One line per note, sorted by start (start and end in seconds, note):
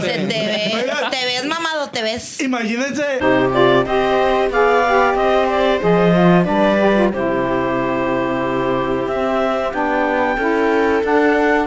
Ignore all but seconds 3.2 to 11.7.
3.20 3.85 C3
3.20 3.52 D#4
3.20 3.86 G4
3.20 3.50 C5
3.52 3.85 F4
3.52 3.85 D5
3.85 4.49 C4
3.85 4.51 G4
3.85 4.51 C5
3.85 4.50 D#5
4.49 5.14 B3
4.49 4.84 G#4
4.49 5.17 D5
4.49 5.15 F5
4.86 5.79 G4
5.15 5.80 C4
5.15 6.44 C5
5.15 5.47 D#5
5.48 5.81 D5
5.79 6.47 F3
5.79 6.12 G#4
5.79 6.44 D#5
6.12 6.44 F4
6.44 7.12 G3
6.44 6.77 D4
6.44 7.10 B4
6.44 7.09 D5
6.79 6.94 G4
6.94 7.10 F4
7.12 9.07 C3
7.12 9.09 E4
7.12 10.36 G4
7.12 9.07 C5
9.07 9.72 C4
9.07 9.72 E5
9.72 10.37 B3
9.72 10.37 D4
9.72 11.03 G5
10.36 11.02 C#4
10.36 11.02 E4
10.36 11.67 A4
11.02 11.67 D4
11.02 11.67 F#5